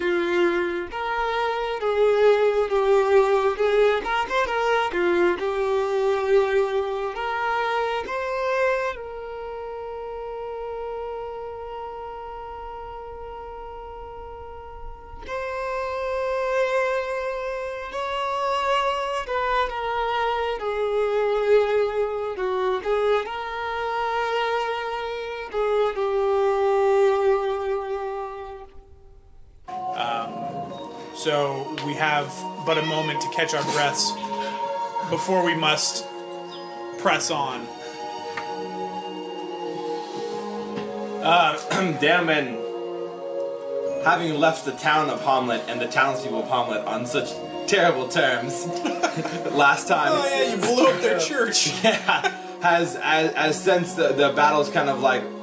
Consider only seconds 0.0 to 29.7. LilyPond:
\new Staff \with { instrumentName = "violin" } { \time 4/4 \tempo 4 = 67 f'4 ais'4 gis'4 g'4 | gis'8 ais'16 c''16 ais'8 f'8 g'2 | ais'4 c''4 ais'2~ | ais'1~ |
ais'4 c''2. | cis''4. b'8 ais'4 gis'4~ | gis'4 fis'8 gis'8 ais'2~ | ais'8 gis'8 g'2. | }